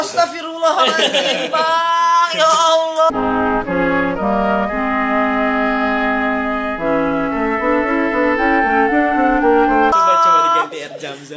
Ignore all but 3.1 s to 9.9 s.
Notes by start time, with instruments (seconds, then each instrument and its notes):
3.10 bassoon G#2, clarinet C4, oboe D#4, flute G#4
3.64 bassoon F3, clarinet C#4, oboe G#4, flute C#5
4.15 bassoon G3, clarinet A#3, oboe A#4, flute D#5
4.67 bassoon G#3, clarinet C4, oboe G#4
6.77 bassoon E3, clarinet C#4, flute E5
7.31 bassoon A3, oboe A4
7.59 bassoon B3, clarinet D4
7.82 bassoon C#4, clarinet E4
8.11 bassoon B3, clarinet D4
8.36 bassoon C#4, clarinet E4, flute G5
8.63 bassoon A3, clarinet C#4
8.87 clarinet D4, bassoon D4, flute F#5
9.15 bassoon C4
9.40 bassoon A#3, oboe A#4, flute G5
9.67 bassoon A3, oboe C5